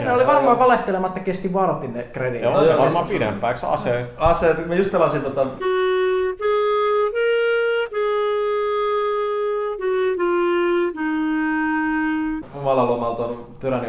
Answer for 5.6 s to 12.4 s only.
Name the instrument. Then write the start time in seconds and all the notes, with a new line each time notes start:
clarinet
5.60 F#4
6.39 G#4
7.12 A#4
7.91 G#4
9.78 F#4
10.16 F4
10.93 D#4